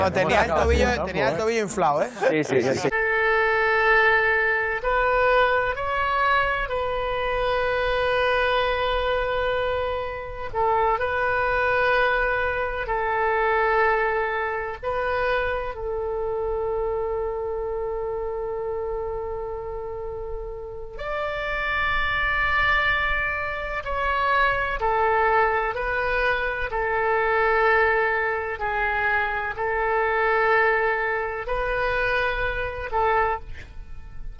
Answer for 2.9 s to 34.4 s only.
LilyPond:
\new Staff \with { instrumentName = "oboe" } { \time 4/4 \tempo 4 = 63 a'2 b'4 cis''4 | b'1 | a'8 b'2 a'4.~ | a'8 b'4 a'2~ a'8~ |
a'2. d''4~ | d''2 cis''4 a'4 | b'4 a'2 gis'4 | a'2 b'4. a'8 | }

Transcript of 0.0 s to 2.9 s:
No, tenía el tobillo, tenía el tobillo inflado, ¿eh? Sí, sí, sí.